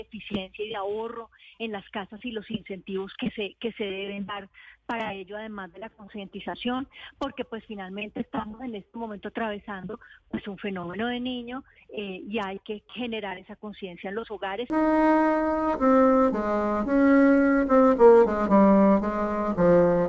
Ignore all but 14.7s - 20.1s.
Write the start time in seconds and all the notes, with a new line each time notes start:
14.70 D#4
15.79 C4
16.31 G#3
16.85 C#4
17.68 C4
17.98 A#3
18.25 G#3
18.48 G3
19.00 G#3
19.56 F3